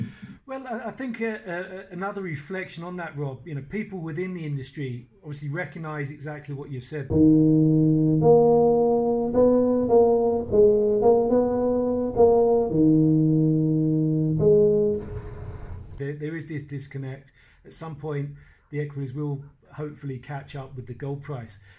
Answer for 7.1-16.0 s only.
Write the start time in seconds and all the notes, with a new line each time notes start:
7.10 D#3
8.21 A#3
9.34 B3
9.88 A#3
10.51 G#3
11.02 A#3
11.29 B3
12.16 A#3
12.70 D#3
14.39 G#3